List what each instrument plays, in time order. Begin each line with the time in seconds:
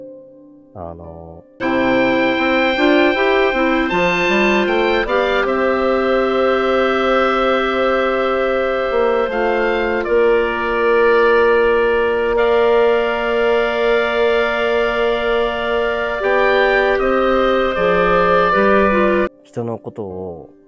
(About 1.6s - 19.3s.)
1.60 bassoon C3, clarinet E4 C5, oboe G5
2.37 bassoon C4
2.76 bassoon D4, clarinet F4
3.14 bassoon E4, clarinet G4
3.53 bassoon C4, clarinet E4
3.89 bassoon F3, clarinet F4, oboe A5
4.28 bassoon G3
4.66 bassoon A3, oboe G5
5.05 bassoon B3, clarinet G4 D5, oboe F5
5.43 bassoon C4, clarinet C5, oboe E5
8.90 bassoon A#3
9.28 bassoon A3, clarinet F4, oboe F5
10.04 bassoon A#3, clarinet A#4, oboe D5
12.35 clarinet A#4 D5, oboe F5
16.20 bassoon B3, clarinet G4, oboe G5
16.98 bassoon C4, clarinet C5, oboe D#5
17.74 bassoon F3, clarinet G#4, oboe D5
18.51 bassoon G3, clarinet G4 B4
18.91 clarinet F4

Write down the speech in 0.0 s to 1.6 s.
あの、